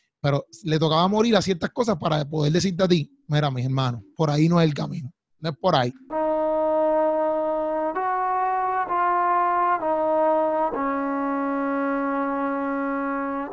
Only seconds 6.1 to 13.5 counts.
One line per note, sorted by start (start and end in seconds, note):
6.10 7.95 D#4
7.95 8.87 F#4
8.88 9.80 F4
9.80 10.72 D#4
10.74 13.51 C#4